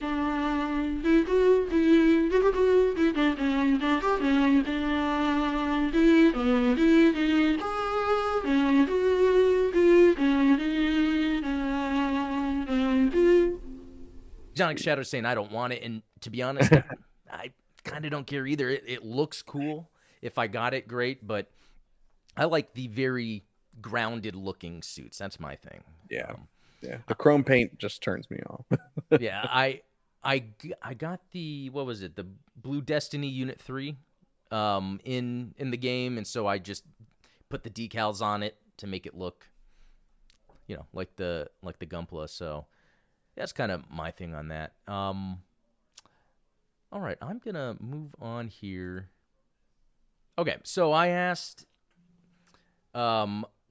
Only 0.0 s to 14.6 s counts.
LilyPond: \new Staff \with { instrumentName = "viola" } { \time 4/4 \tempo 4 = 142 d'2~ d'8 e'8 fis'4 | e'4. fis'16 g'16 fis'4 e'8 d'8 | cis'4 d'8 g'8 cis'4 d'4~ | d'2 e'4 b4 |
e'4 dis'4 gis'2 | cis'4 fis'2 f'4 | cis'4 dis'2 cis'4~ | cis'2 c'4 f'4 | }